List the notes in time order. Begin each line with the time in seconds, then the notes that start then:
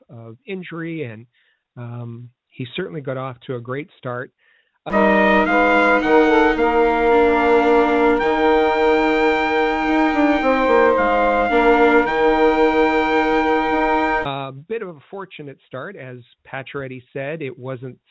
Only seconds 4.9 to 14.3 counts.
4.90 G3 D#4 A#4 D#5
5.45 G#3 B4 F5
6.01 D#3 A#4 F#5
6.26 A4
6.56 A#3 A#4 F5
7.11 D4
8.19 D#3 D#4 G5
9.87 D#4
10.13 D4
10.41 C4 C5
10.67 A#3
10.96 G#3 F5
11.50 A#3 D4 A#4
12.04 D#3 D#4 G5
13.71 D#4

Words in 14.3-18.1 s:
uh, bit of a fortunate start, as Pacioretty said. It wasn't